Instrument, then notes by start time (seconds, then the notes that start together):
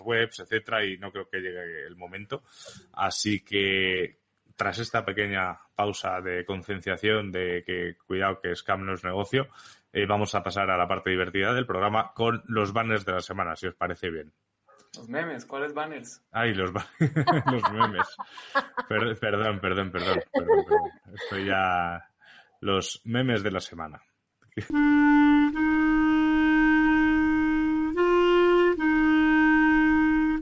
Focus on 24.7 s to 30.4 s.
clarinet
24.70 D4
25.52 D#4
27.94 F4
28.76 D#4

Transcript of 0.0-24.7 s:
webs, etcétera y no creo que llegue el momento. Así que tras esta pequeña pausa de concienciación de que cuidado que Scam no es negocio, eh, vamos a pasar a la parte divertida del programa con los banners de la semana, si os parece bien. Los memes, ¿cuáles banners? Ay, los, los memes. perdón, perdón, perdón, perdón, perdón. Estoy ya... Los memes de la semana.